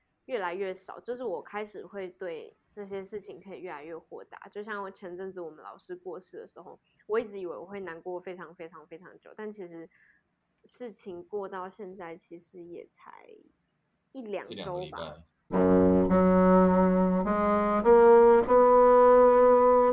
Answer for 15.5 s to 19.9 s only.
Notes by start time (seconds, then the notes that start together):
15.52 F#2
16.09 F#3
17.24 G#3
17.83 A#3
18.47 B3